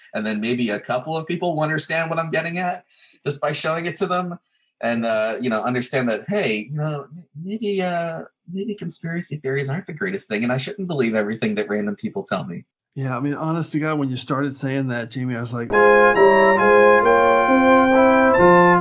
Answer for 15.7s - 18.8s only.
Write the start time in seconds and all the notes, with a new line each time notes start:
15.70 G#3 F4 C5 G#5
16.14 G3 E4 C#5 A#5
16.56 G#3 F4 C5 G#5
17.02 A#3 C#5 G5
17.47 C4 C5
17.94 E4
18.33 F3 F4 A5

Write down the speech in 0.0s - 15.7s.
and then maybe a couple of people will understand what I'm getting at just by showing it to them. And uh, you know understand that hey you know maybe uh, maybe conspiracy theories aren't the greatest thing and i shouldn't believe everything that random people tell me. Yeah i mean honest to god when you started saying that jamie i was like